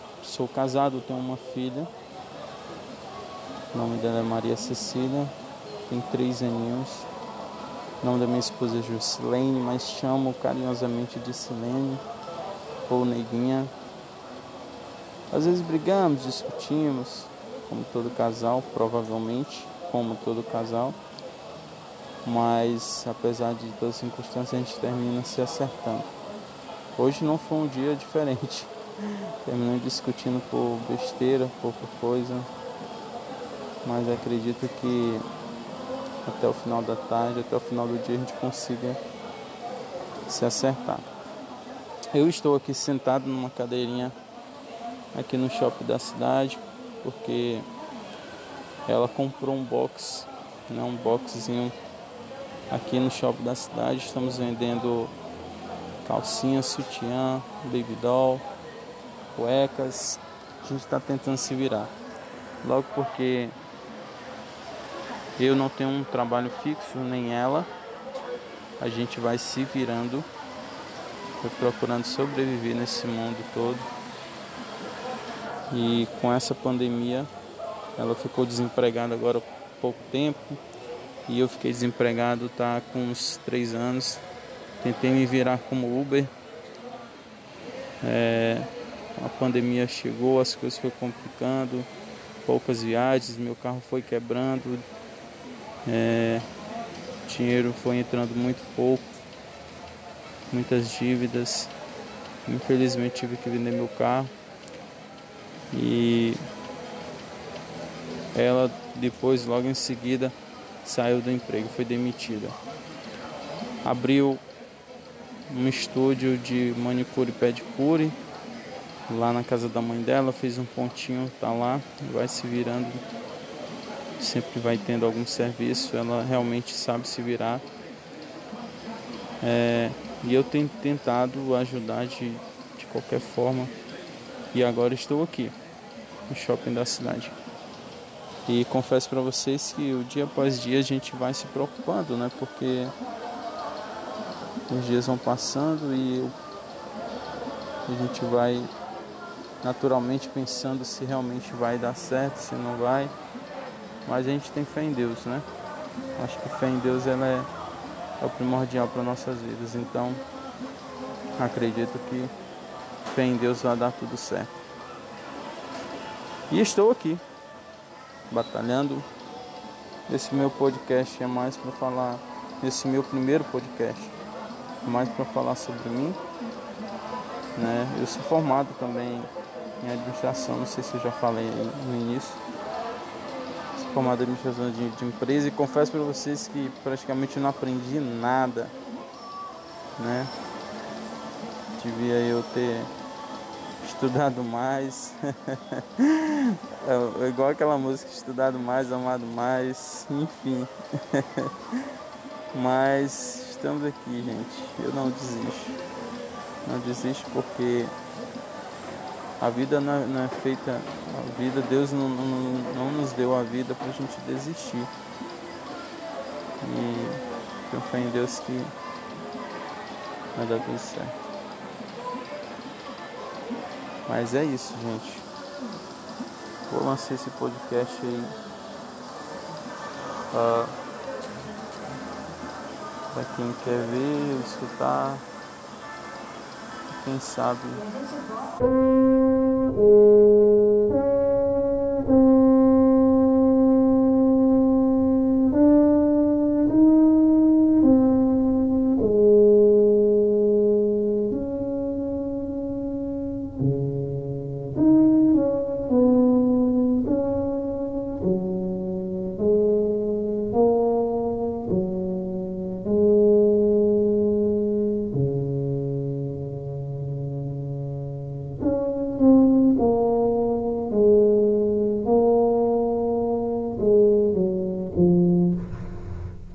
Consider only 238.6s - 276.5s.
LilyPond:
\new Staff \with { instrumentName = "tuba" } { \time 4/4 \tempo 4 = 52 c'4 gis4 cis'4 c'4~ | c'2 d'4 dis'4 | c'4 gis2 cis'4~ | cis'4 cis4 dis'8 cis'8 b4 |
cis'4 fis4 gis4 ais4 | fis4 gis2 cis4~ | cis2 cis'8 c'8 ais4 | gis4 ais4. gis8 fis8 f8 | }